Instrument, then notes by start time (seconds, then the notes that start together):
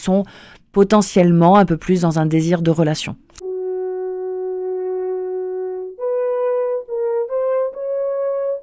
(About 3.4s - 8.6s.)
horn
3.40 F#4
5.98 B4
6.87 A#4
7.29 C5
7.73 C#5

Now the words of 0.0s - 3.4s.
sont potentiellement un peu plus dans un désir de relation.